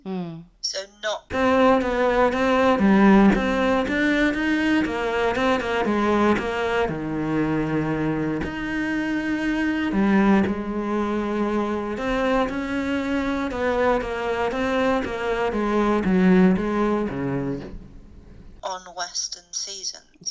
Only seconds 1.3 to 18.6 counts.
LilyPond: \new Staff \with { instrumentName = "cello" } { \time 4/4 \tempo 4 = 118 c'4 b4 c'4 g4 | c'4 d'4 dis'4 ais4 | c'8 ais8 gis4 ais4 dis4~ | dis2 dis'2~ |
dis'4 g4 gis2~ | gis4 c'4 cis'2 | b4 ais4 c'4 ais4 | gis4 fis4 gis4 cis4 | }